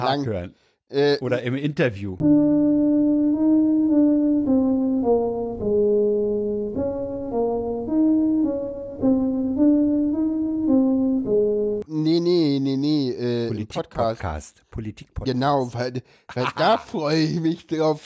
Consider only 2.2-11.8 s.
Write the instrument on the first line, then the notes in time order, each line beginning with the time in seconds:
tuba
2.20 D4
3.32 D#4
3.88 D4
4.46 C4
5.02 A#3
5.60 G#3
6.75 C#4
7.31 A#3
7.87 D#4
8.42 C#4
9.01 C4
9.55 D4
10.12 D#4
10.67 C4
11.25 G#3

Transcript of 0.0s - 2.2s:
Lang hören. Äh, Oder im Interview.